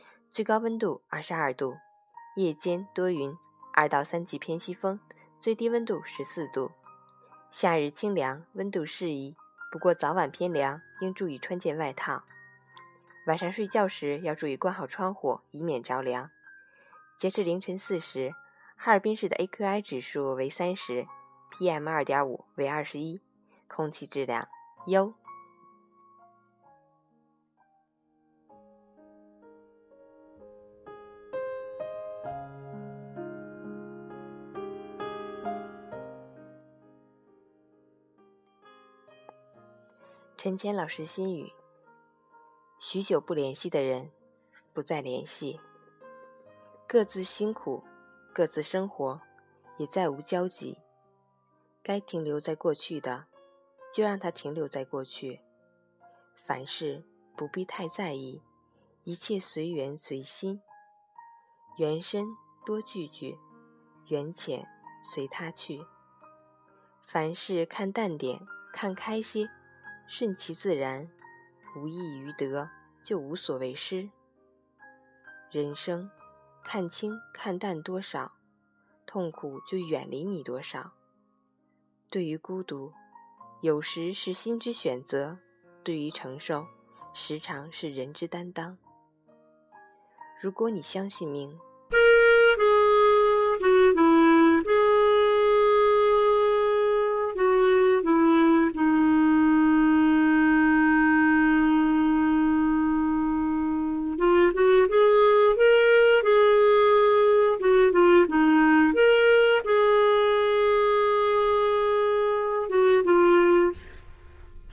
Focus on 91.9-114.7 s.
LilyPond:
\new Staff \with { instrumentName = "clarinet" } { \time 4/4 \tempo 4 = 88 ais'4 gis'4. fis'8 e'4 | gis'1 | fis'4 e'4 dis'2~ | dis'1~ |
dis'2 f'8 fis'8 gis'4 | ais'4 gis'2 fis'8 f'8 | dis'4 ais'4 gis'2~ | gis'2~ gis'8 fis'8 f'4 | }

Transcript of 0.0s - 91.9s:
最高温度二十二度；夜间多云，二到三级偏西风。最低温度十四度，夏日清凉，温度适宜。不过早晚偏凉，应注意穿件外套。晚上睡觉时要注意关好窗户，以免着凉。截至凌晨四时，哈尔滨市的 AQI 指数为三十，PM 二点五为二十一，空气质量优。陈谦老师心语：许久不联系的人，不再联系；各自辛苦，各自生活，也再无交集。该停留在过去的，就让它停留在过去。凡事不必太在意，一切随缘随心。缘深多聚聚，缘浅随他去。凡事看淡点，看开些。顺其自然，无益于得，就无所谓失。人生，看清看淡多少，痛苦就远离你多少。对于孤独，有时是心之选择；对于承受，时常是人之担当。如果你相信命，